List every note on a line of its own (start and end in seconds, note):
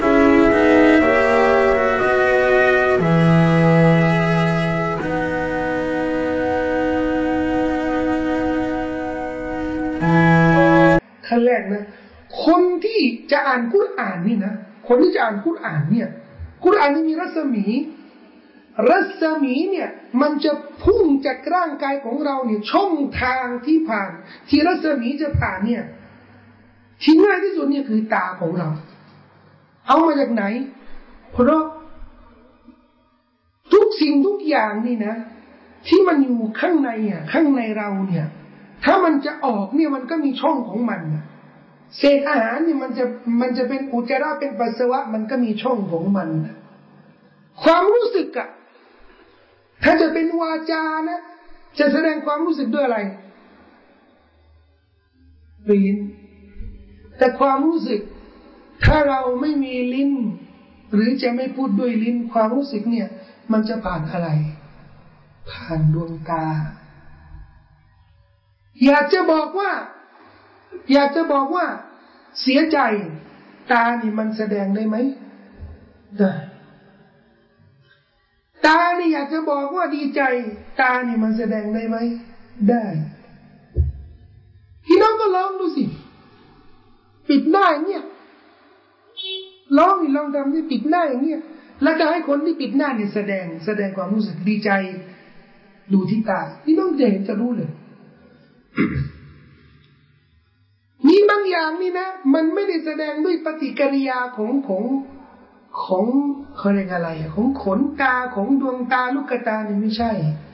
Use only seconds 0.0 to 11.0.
0.00 0.50 C#4
0.00 0.51 E4
0.00 1.00 G#4
0.00 1.98 E5
0.52 1.00 B3
0.52 1.01 D#4
1.00 2.00 A#3
1.00 1.75 G4
1.00 1.99 C#5
1.75 2.99 F#4
1.98 2.99 B3
1.98 10.49 B4
1.98 2.98 D#5
2.99 4.99 E3
2.99 4.99 G#4
2.99 4.99 E5
4.99 10.00 B3
4.99 10.00 D#4
4.99 9.99 F#5
10.00 10.99 E3
10.00 10.99 E4
10.00 10.99 G#5
10.53 10.99 C#5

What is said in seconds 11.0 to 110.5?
ขั้นแรกนะคนที่จะอ่านกุรอานนี่นะคนที่จะอ่านกุรอานเนี่ยกุรอานนี่มีรัศมีรัศมีเนี่ยมันจะพุ่งจากร่างกายของเราเนี่ยช่องทางที่ผ่านที่รัศมีจะผ่านเนี่ยที่ง่ายที่สุดเนี่ยคือตาของเราเอามาจากไหนเพราะทุกสิ่งทุกอย่างนี่นะที่มันอยู่ข้างในอะข้างในเราเนี่ยถ้ามันจะออกเนี่ยมันก็มีช่องของมันนะเศษอาหารนี่มันจะมันจะเป็นอุจจาระเป็นปัสสาวะ มันก็มีช่องของมันความรู้สึกอะถ้าจะเป็นวาจานะจะแสดงความรู้สึกด้วยอะไรลิ้นแต่ความรู้สึกถ้าเราไม่มีลิ้นหรือจะไม่พูดด้วยลิ้น ความรู้สึกเนี่ยมันจะผ่านอะไรผ่านดวงตาอยากจะบอกว่าอยากจะบอกว่าเสียใจตานี่มันแสดงได้ไหมได้ตานี่อยากจะบอกว่าดีใจตานี่มันแสดงได้ไหมได้พี่น้องก็ลองดูสิปิดหน้าอย่างเงี้ยลองนี่ลองทำที่ปิดหน้าอย่างเงี้ยแล้วจะให้คนที่ปิดหน้าเนี่ยแสดง แสดงความรู้สึกดีใจดูที่ตาพี่น้องจะเห็นจะรู้เลยมีบางอย่างนี่นะ มันไม่ได้แสดงด้วยปฏิกิริยาของของของเขาเรียกอะไรของขนตาของดวงตาลูกตานี่ไม่ใช่